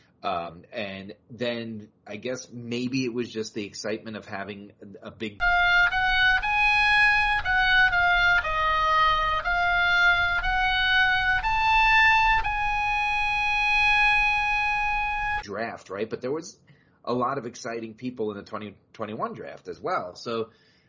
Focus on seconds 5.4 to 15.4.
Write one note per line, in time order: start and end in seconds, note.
5.40 5.90 F5
5.90 6.40 F#5
6.42 7.42 G#5
7.44 7.91 F#5
7.91 8.41 F5
8.43 9.43 D#5
9.44 10.42 F5
10.42 11.42 F#5
11.42 12.42 A5
12.43 15.42 G#5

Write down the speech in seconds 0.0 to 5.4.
Um, and then I guess maybe it was just the excitement of having a, big